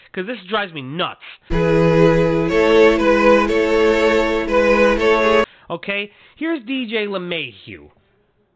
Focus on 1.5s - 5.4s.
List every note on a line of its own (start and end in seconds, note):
1.50 2.50 E3
1.50 5.44 E4
1.50 2.50 G#4
1.50 2.48 B4
2.48 2.99 A3
2.48 2.99 A4
2.48 2.97 C#5
2.97 3.49 G#3
2.97 3.47 B4
3.47 4.47 A3
3.47 4.46 A4
3.47 4.47 C#5
4.47 4.96 G#3
4.47 4.97 B4
4.47 4.96 B4
4.96 5.44 A3
4.96 5.21 A4
4.96 5.44 C#5
5.22 5.44 G#4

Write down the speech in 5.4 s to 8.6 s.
Okay? Here's DJ LeMahieu.